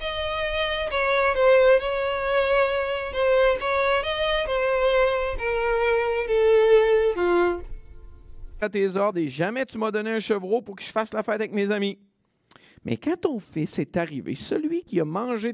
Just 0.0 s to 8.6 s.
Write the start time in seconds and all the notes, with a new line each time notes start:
0.00 D#5
0.90 C#5
1.34 C5
1.79 C#5
3.12 C5
3.60 C#5
4.03 D#5
4.46 C5
5.38 A#4
6.27 A4
7.15 F4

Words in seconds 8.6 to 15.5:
à tes ordres, et jamais tu m'as donné un chevreau pour que je fasse la fête avec mes amis. Mais quand ton fils est arrivé, celui qui a mangé